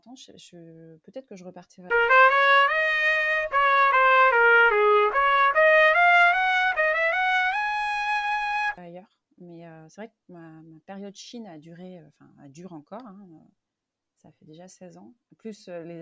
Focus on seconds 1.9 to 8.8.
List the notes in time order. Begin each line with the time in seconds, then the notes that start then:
1.90 A#4
2.09 C5
2.29 C#5
2.68 D#5
3.51 C#5
3.92 C5
4.31 A#4
4.70 G#4
5.13 C#5
5.54 D#5
5.94 F5
6.33 F#5
6.76 D#5
6.94 E5
7.12 F#5
7.52 G#5